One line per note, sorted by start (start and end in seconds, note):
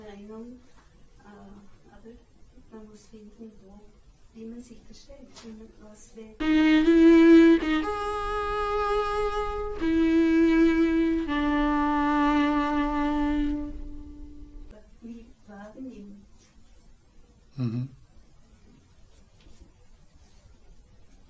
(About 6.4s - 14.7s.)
6.40 6.84 D#4
6.84 7.58 E4
7.62 7.82 D#4
7.82 9.77 G#4
9.80 11.26 E4
11.26 13.70 D4